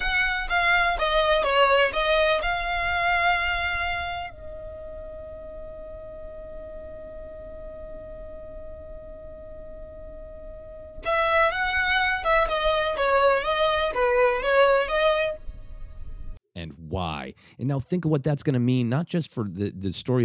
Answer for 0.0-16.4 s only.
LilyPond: \new Staff \with { instrumentName = "violin" } { \time 4/4 \tempo 4 = 125 fis''4 f''4 dis''4 cis''4 | dis''4 f''2.~ | f''4 dis''2.~ | dis''1~ |
dis''1~ | dis''2. e''4 | fis''4. e''8 dis''4 cis''4 | dis''4 b'4 cis''4 dis''4 | }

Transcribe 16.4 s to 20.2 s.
and why? And now think of what that's going to mean, not just for the, the story